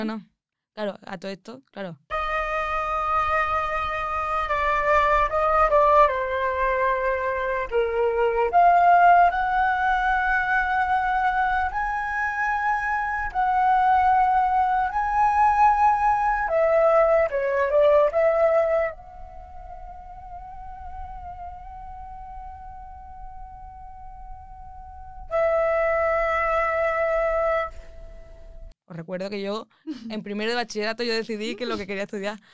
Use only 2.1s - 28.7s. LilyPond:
\new Staff \with { instrumentName = "flute" } { \time 4/4 \tempo 4 = 75 dis''2. d''4 | dis''8 d''8 c''2 ais'4 | f''4 fis''2. | gis''2 fis''2 |
gis''2 e''4 cis''8 d''8 | e''4 fis''2.~ | fis''1~ | fis''4 e''2. | }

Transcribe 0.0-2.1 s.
no. Claro, a todo esto, claro.